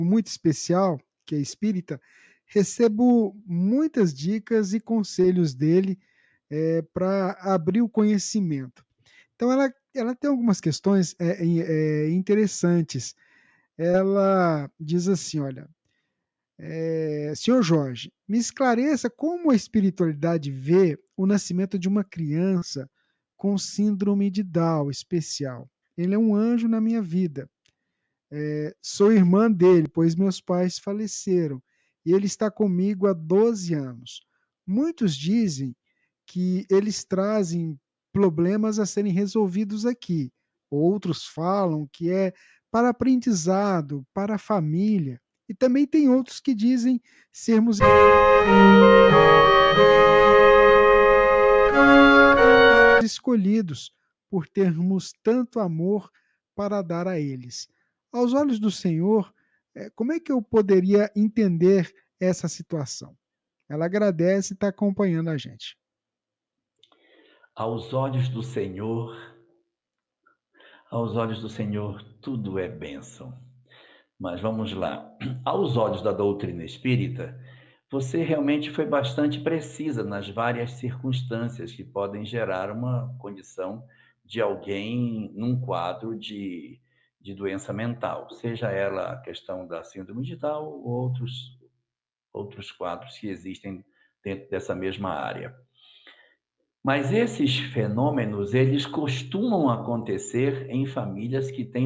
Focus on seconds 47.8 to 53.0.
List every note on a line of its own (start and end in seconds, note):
47.80 48.45 G#3
47.80 48.46 G#4
47.80 48.43 C5
47.80 51.72 D#5
48.45 49.10 G3
48.45 48.78 A#4
48.45 49.11 A#4
48.79 49.10 C5
49.10 49.75 D#3
49.10 49.43 G#4
49.10 49.75 C#5
49.44 49.75 G4
49.75 51.71 G#3
49.75 52.36 G#4
49.75 51.71 C5
51.71 52.36 C#4
51.71 53.01 C#5
51.71 52.36 F5
52.36 52.68 C4
52.36 53.01 A#4
52.36 53.01 F#5
52.68 53.01 A#3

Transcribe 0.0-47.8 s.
muito especial, que é espírita, recebo muitas dicas e conselhos dele é, para abrir o conhecimento. Então, ela ela tem algumas questões é, é, interessantes. Ela diz assim: olha, é, senhor Jorge, me esclareça como a espiritualidade vê o nascimento de uma criança com síndrome de Down especial. Ele é um anjo na minha vida. É, sou irmã dele, pois meus pais faleceram e ele está comigo há 12 anos. Muitos dizem que eles trazem problemas a serem resolvidos aqui. Outros falam que é para aprendizado, para a família. E também tem outros que dizem sermos